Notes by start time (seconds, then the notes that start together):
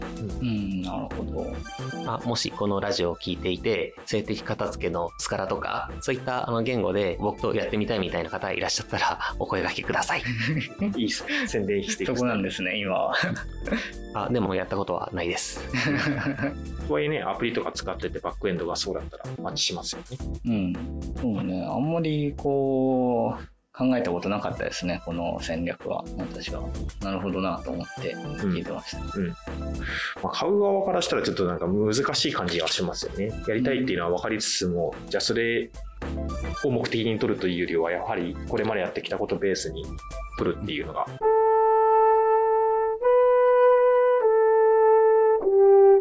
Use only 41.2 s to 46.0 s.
41.21 A4
43.01 B4
44.21 A4
45.42 G4